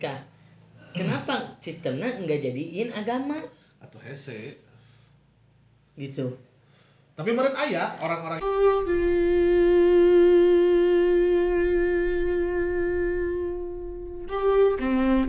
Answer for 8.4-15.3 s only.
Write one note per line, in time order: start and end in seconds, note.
8.40 8.86 G4
8.86 14.27 F4
14.28 14.77 G4
14.79 15.28 C4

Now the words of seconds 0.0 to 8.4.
kah kenapa sistemnya nggak jadiin agama? Atau hese. Gitu. Tapi meren ayah orang-orang